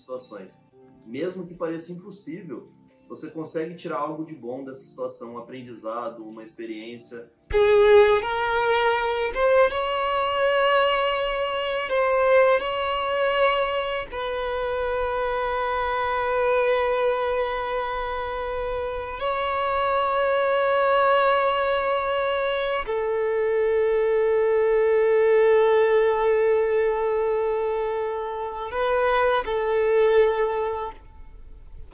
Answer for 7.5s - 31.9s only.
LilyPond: \new Staff \with { instrumentName = "violin" } { \time 4/4 \tempo 4 = 82 gis'4 ais'4. c''8 cis''4~ | cis''2 c''4 cis''4~ | cis''4 b'2.~ | b'1 |
cis''1~ | cis''4 a'2.~ | a'1~ | a'4 b'4 a'2 | }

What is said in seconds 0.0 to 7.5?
situações. Mesmo que pareça impossível, você consegue tirar algo de bom dessa situação, um aprendizado, uma experiência,